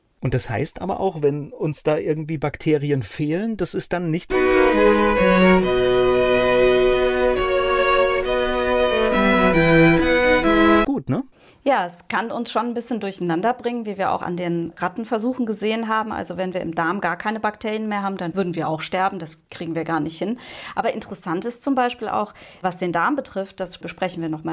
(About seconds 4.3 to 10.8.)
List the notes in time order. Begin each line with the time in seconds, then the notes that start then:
4.30 B3 D#4 F#4 B4
4.51 A#3
4.72 G#3 G#4
4.97 B4
5.15 F#3 F#4 C#5
5.42 A#4
5.62 B2 B4 D#5
6.92 B3
7.35 A#3 C#5
8.24 B3 B4 D#5
8.90 A3
9.10 G3 B3 E5
9.36 F#3
9.53 E3 E4 G5
9.99 B3 F#5
10.23 D#4
10.42 G#3 E4 E5